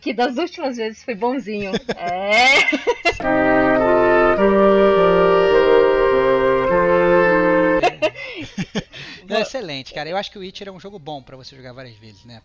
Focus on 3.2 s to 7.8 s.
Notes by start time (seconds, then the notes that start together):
3.20 C3 D#4 G4 D#5
3.78 F4 A4
4.36 G3 G4 A#4 D5
4.94 F3
5.49 D#3 C5
6.09 C3
6.68 F3 F4 A4
7.24 D#4